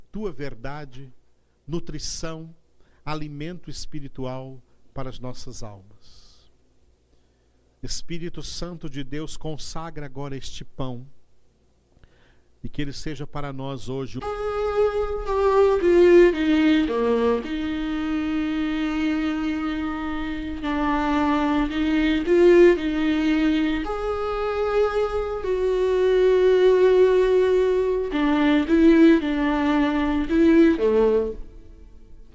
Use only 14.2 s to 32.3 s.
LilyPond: \new Staff \with { instrumentName = "viola" } { \time 4/4 \tempo 4 = 112 gis'2 g'4 f'4 | dis'4 ais4 dis'2~ | dis'1 | d'2 dis'4 f'4 |
dis'2 gis'2~ | gis'4 fis'2.~ | fis'2 d'4 e'4 | d'2 e'4 a4 | }